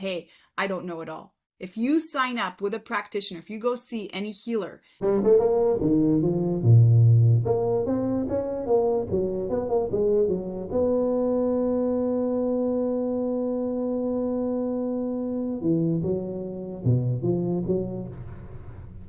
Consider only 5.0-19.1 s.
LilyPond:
\new Staff \with { instrumentName = "tuba" } { \time 4/4 \tempo 4 = 147 g8 a8 ais4 dis4 f4 | ais,2 ais4 c'4 | cis'4 ais4 fis4 b8 ais8 | gis4 fis4 b2~ |
b1~ | b1~ | b2 e4 fis4~ | fis4 b,4 f4 fis4 | }